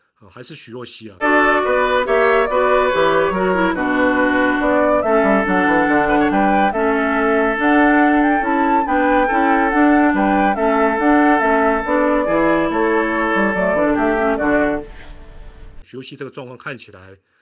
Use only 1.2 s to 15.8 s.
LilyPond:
<<
  \new Staff \with { instrumentName = "flute" } { \time 4/4 \tempo 4 = 141 d''2 e''4 d''4 | cis''2 b'2 | d''4 e''4 fis''2 | g''4 e''2 fis''4~ |
fis''8 g''8 a''4 g''2 | fis''4 g''4 e''4 fis''4 | e''4 d''2 cis''4~ | cis''4 d''4 e''4 d''4 | }
  \new Staff \with { instrumentName = "oboe" } { \time 4/4 a'4 b'4 cis''4 b'4~ | b'4 ais'4 fis'2~ | fis'4 a'2~ a'8 b'16 cis''16 | b'4 a'2.~ |
a'2 b'4 a'4~ | a'4 b'4 a'2~ | a'2 gis'4 a'4~ | a'2 g'4 fis'4 | }
  \new Staff \with { instrumentName = "clarinet" } { \time 4/4 fis'2 g'4 fis'4 | g'4 fis'8 e'8 d'2~ | d'4 cis'4 d'2~ | d'4 cis'2 d'4~ |
d'4 e'4 d'4 e'4 | d'2 cis'4 d'4 | cis'4 d'4 e'2~ | e'4 a8 d'4 cis'8 d'4 | }
  \new Staff \with { instrumentName = "bassoon" } { \time 4/4 d'4 b4 ais4 b4 | e4 fis4 b,2 | b4 a8 g8 fis8 e8 d4 | g4 a2 d'4~ |
d'4 cis'4 b4 cis'4 | d'4 g4 a4 d'4 | a4 b4 e4 a4~ | a8 g8 fis8 e16 d16 a4 d4 | }
>>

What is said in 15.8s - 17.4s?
徐若曦这个状况看起来